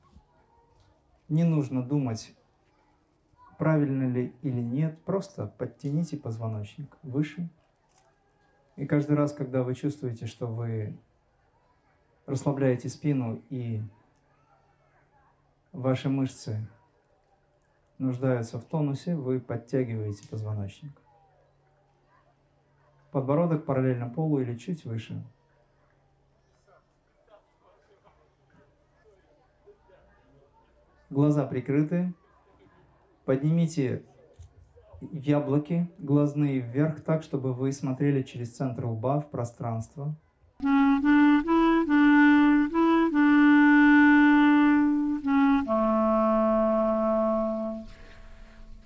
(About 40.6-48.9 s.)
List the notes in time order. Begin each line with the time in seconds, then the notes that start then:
40.60 C#4
41.00 D4
41.43 E4
41.85 D4
42.69 E4
43.10 D4
45.22 C#4
45.65 A3